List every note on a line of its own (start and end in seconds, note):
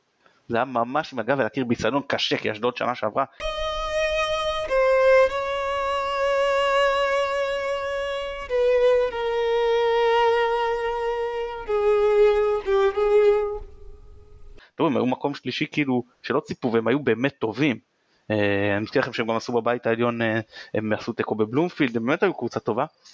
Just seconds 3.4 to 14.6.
3.40 4.68 D#5
4.68 5.29 C5
5.29 8.48 C#5
8.49 9.10 B4
9.10 11.66 A#4
11.66 12.61 G#4
12.65 12.95 G4
12.95 13.58 G#4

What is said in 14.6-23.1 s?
תראו הם היו מקום שלישי כאילו שלא ציפו והם היו באמת טובים. אה, אני מזכיר לכם שהם גם עשו בבית העליון, אה, הם עשו תיקו בבלומפילד, הם באמת היו קבוצה טובה.